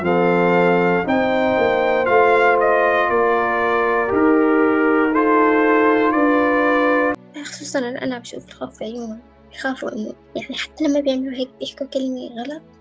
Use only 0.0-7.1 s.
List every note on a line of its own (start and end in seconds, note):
0.00 1.02 F3
0.00 1.04 C4
0.00 1.06 A4
0.00 1.06 F5
1.04 1.56 C4
1.04 2.04 D#4
1.04 3.09 C5
1.04 2.05 G5
1.57 2.08 A#3
2.04 3.09 A3
2.04 4.08 F4
2.04 2.56 F5
2.60 3.09 D#5
3.09 4.11 A#3
3.09 5.11 A#4
3.09 4.11 D5
4.08 6.14 D#4
4.08 5.10 G4
4.14 5.14 A#4
5.11 7.15 F4
5.11 6.12 A4
5.11 6.11 C5
6.11 7.15 D4
6.11 7.15 B4
6.11 7.13 D5